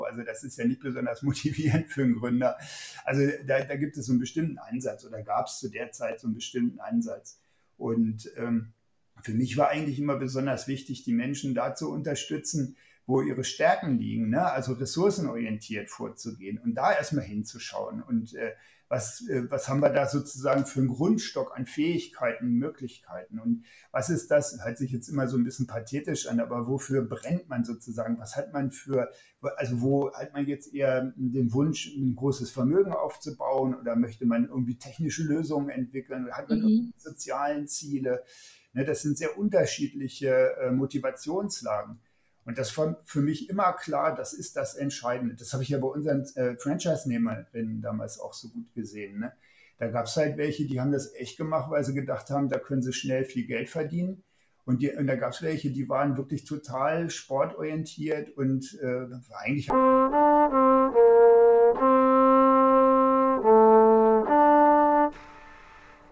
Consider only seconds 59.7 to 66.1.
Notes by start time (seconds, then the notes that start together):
59.70 C4
60.11 D4
60.50 C4
60.91 A#3
61.78 C4
63.41 A3
64.28 D4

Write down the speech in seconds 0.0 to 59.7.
Also das ist ja nicht besonders motivierend für einen Gründer. Also da, da gibt es so einen bestimmten Ansatz oder gab es zu der Zeit so einen bestimmten Ansatz. Und ähm, für mich war eigentlich immer besonders wichtig, die Menschen da zu unterstützen, wo ihre Stärken liegen, ne? also ressourcenorientiert vorzugehen und da erstmal hinzuschauen und äh, was, äh, was haben wir da sozusagen für einen Grundstock an Fähigkeiten, Möglichkeiten und was ist das, hört sich jetzt immer so ein bisschen pathetisch an, aber wofür brennt man sozusagen, was hat man für, also wo hat man jetzt eher den Wunsch, ein großes Vermögen aufzubauen oder möchte man irgendwie technische Lösungen entwickeln oder hat man mhm. sozialen Ziele, ne? das sind sehr unterschiedliche äh, Motivationslagen. Und das war für mich immer klar, das ist das Entscheidende. Das habe ich ja bei unseren äh, Franchise-Nehmerinnen damals auch so gut gesehen. Ne? Da gab es halt welche, die haben das echt gemacht, weil sie gedacht haben, da können sie schnell viel Geld verdienen. Und, die, und da gab es welche, die waren wirklich total sportorientiert und äh, eigentlich